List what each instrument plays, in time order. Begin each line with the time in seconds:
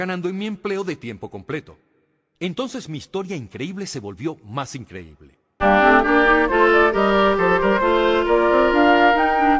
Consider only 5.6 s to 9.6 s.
5.60 bassoon G3, clarinet A#3, oboe D4, flute G4
5.80 bassoon A3, clarinet C4
6.03 bassoon A#3, clarinet D4, oboe G4, flute D5
6.25 clarinet D#4
6.48 bassoon A3, clarinet F4, oboe A4, flute C5
6.72 flute D5
6.91 bassoon G3, clarinet G4, oboe A#4, flute D#5
7.12 flute D5
7.37 bassoon F3, oboe A4, flute C5
7.61 bassoon G3, oboe A#4
7.80 bassoon A3, clarinet F4, oboe C5
8.25 bassoon A#3, oboe A#4, flute D5
8.50 bassoon C4
8.71 bassoon D4, flute F5
9.14 clarinet D#4, bassoon D#4, flute G5
9.37 clarinet D4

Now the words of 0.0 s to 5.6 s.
ganando en mi empleo de tiempo completo. Entonces mi historia increíble se volvió más increíble.